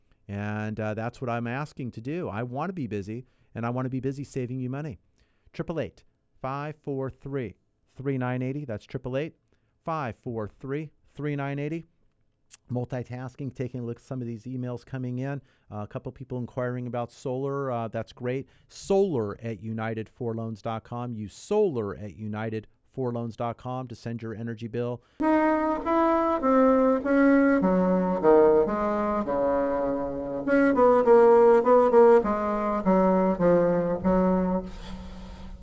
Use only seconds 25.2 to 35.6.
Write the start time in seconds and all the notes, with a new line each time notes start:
25.20 D#4
25.85 E4
26.41 C4
27.04 C#4
27.61 F#3
28.21 D#3
28.66 G#3
29.25 C#3
30.45 C#4
30.74 B3
31.04 A#3
31.63 B3
31.90 A#3
32.23 G#3
32.84 F#3
33.38 F3
34.03 F#3